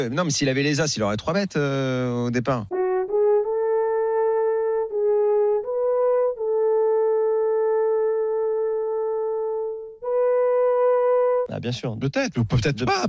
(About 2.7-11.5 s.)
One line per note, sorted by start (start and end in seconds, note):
2.71 3.07 F#4
3.08 3.44 G#4
3.44 4.90 A4
4.90 5.63 G#4
5.63 6.37 B4
6.37 10.02 A4
10.02 11.46 B4